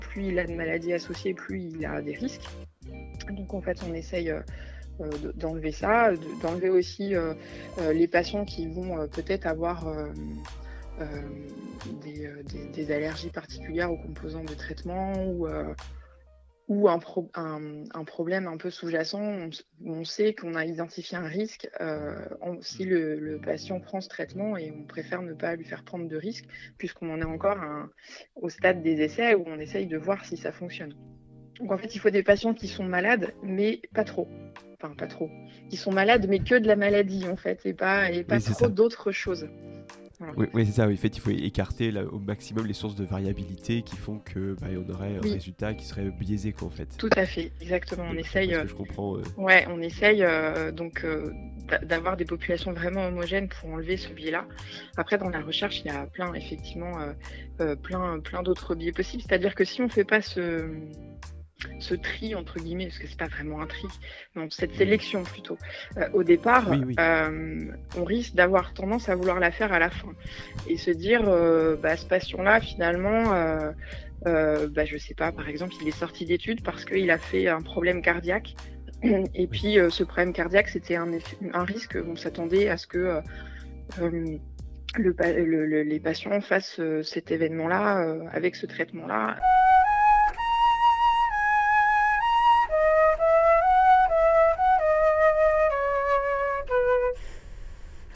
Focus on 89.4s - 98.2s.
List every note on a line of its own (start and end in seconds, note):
89.40 89.83 F#5
89.83 90.30 G#5
90.37 91.29 A#5
91.29 92.20 G#5
92.20 92.66 A#5
92.69 93.16 D#5
93.18 93.61 E5
93.61 94.08 F#5
94.08 94.55 E5
94.56 94.78 F#5
94.78 95.70 D#5
95.70 96.64 C#5
96.68 97.15 B4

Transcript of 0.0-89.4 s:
plus il a de maladies associées, plus il a des risques. Donc en fait, on essaye euh, d'enlever ça, d'enlever aussi les patients qui vont peut-être avoir des, des, allergies particulières aux composants de traitement ou ou un, un, problème un peu sous-jacent, on, on, sait qu'on a identifié un risque euh, si le, patient prend ce traitement et on préfère ne pas lui faire prendre de risques puisqu'on en est encore au stade des essais où on essaye de voir si ça fonctionne. Donc en fait, il faut des patients qui sont malades, mais pas trop. Enfin, pas trop. Qui sont malades, mais que de la maladie en fait, et pas, et pas trop d'autres choses. Oui, c'est ça. En fait, il faut écarter au maximum les sources de variabilité qui font que bah, on aurait un résultat qui serait biaisé, quoi, en fait. Tout à fait, exactement. On essaye. je comprends. Euh, ouais, on essaye euh, donc euh, d'avoir des populations vraiment homogènes pour enlever ce biais-là. Après, dans la recherche, il y a plein, effectivement, plein, plein d'autres biais possibles. C'est-à-dire que si on fait pas ce ce tri entre guillemets, parce que c'est pas vraiment un tri, non, cette sélection plutôt. Euh, au départ, euh, on risque d'avoir tendance à vouloir la faire à la fin et se dire, euh, bah, ce patient-là, finalement, bah, je sais pas, par exemple, il est sorti d'études parce qu'il a fait un problème cardiaque. Et puis, ce problème cardiaque, c'était un, un, risque. On s'attendait à ce que le, les patients fassent cet événement-là avec ce traitement-là.